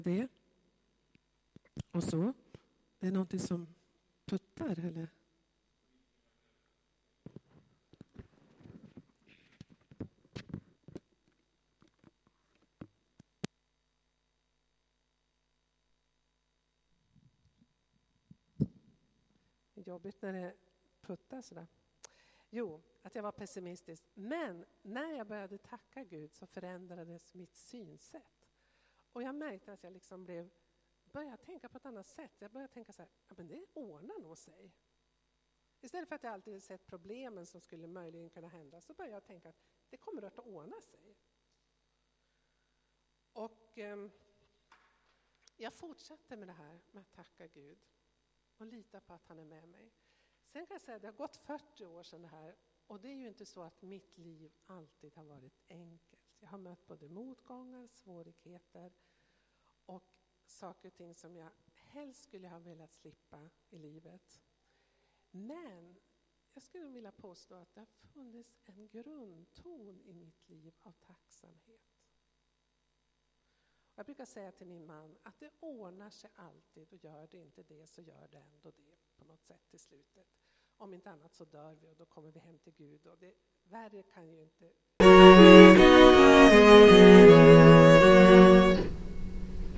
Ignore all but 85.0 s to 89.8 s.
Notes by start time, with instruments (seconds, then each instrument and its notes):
85.00 cello F#3, viola F#4, violin A#4 C#5
85.36 viola E4, violin G#4
85.75 cello B3, viola D#4, violin F#4 D#5
86.14 cello A#3, viola C#4
86.50 cello G#3, viola B3, violin G#4
86.89 cello F#3
87.26 cello E3, violin C#5
87.99 cello F#3, viola A#3, violin F#4